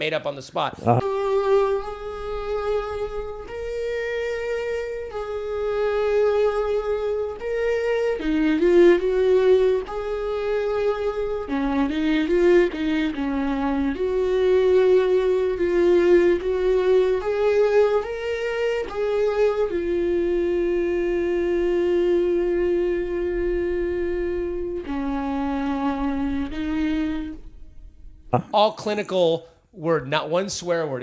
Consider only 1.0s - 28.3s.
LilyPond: \new Staff \with { instrumentName = "viola" } { \time 4/4 \tempo 4 = 73 g'4 gis'2 ais'4~ | ais'4 gis'2~ gis'8. ais'16~ | ais'8. dis'8 f'8 fis'4 gis'4~ gis'16~ | gis'8. cis'8 dis'8 f'8 dis'8 cis'4 fis'16~ |
fis'4.~ fis'16 f'4 fis'4 gis'16~ | gis'8. ais'4 gis'4 f'4~ f'16~ | f'1~ | f'4 cis'2 dis'4 | }